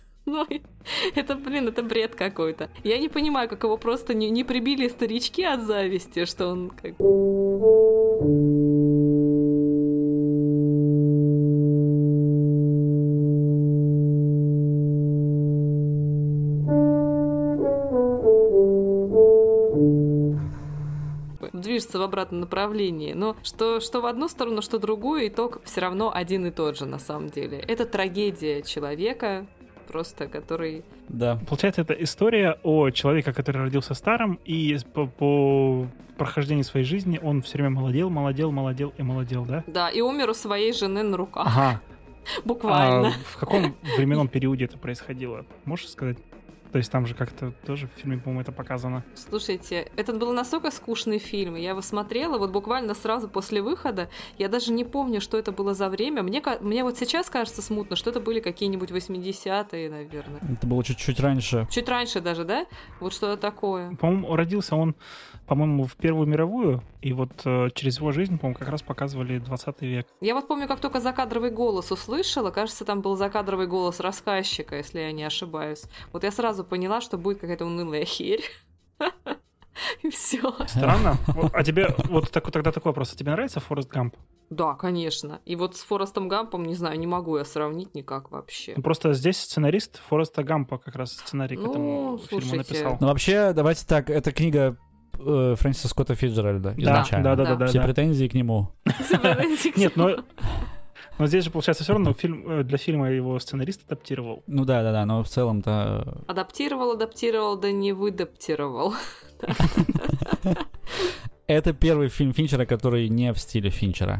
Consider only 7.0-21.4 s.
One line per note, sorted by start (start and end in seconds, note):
7.00 7.59 G3
7.59 8.20 A3
8.20 16.67 D3
16.67 17.58 D4
17.61 17.90 C#4
17.90 18.20 B3
18.22 18.50 A3
18.50 19.10 G3
19.12 19.72 A3
19.73 20.33 D3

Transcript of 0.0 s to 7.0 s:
Ну, и это, блин, это бред какой-то. Я не понимаю, как его просто не, не прибили старички от зависти, что он как